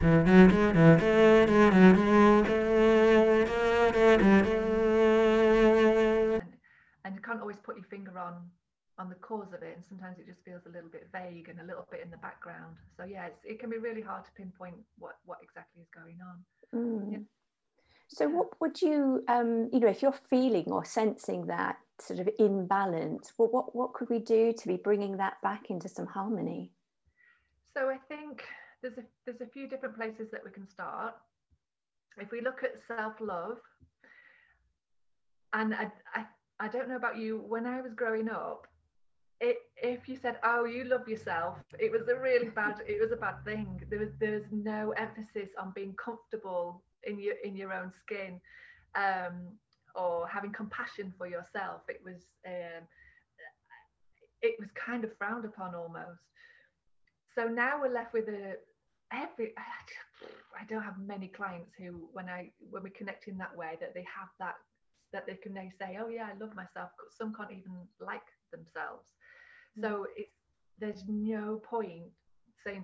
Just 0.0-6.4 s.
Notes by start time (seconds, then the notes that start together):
0.02 E3
0.25 F#3
0.51 G#3
0.74 E3
1.00 A3
1.48 G#3
1.71 F#3
1.94 G#3
2.48 A3
3.46 A#3
3.94 A3
4.21 G3
4.44 A3